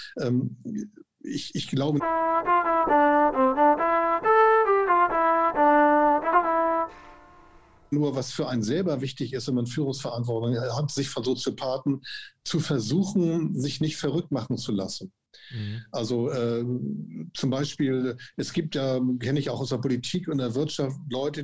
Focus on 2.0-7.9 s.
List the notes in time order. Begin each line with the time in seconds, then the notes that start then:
2.00 E4
2.45 F4
2.65 E4
2.88 D4
3.33 C4
3.55 D4
3.78 E4
4.24 A4
4.65 G4
4.87 F4
5.10 E4
5.55 D4
6.22 E4
6.32 F4
6.43 E4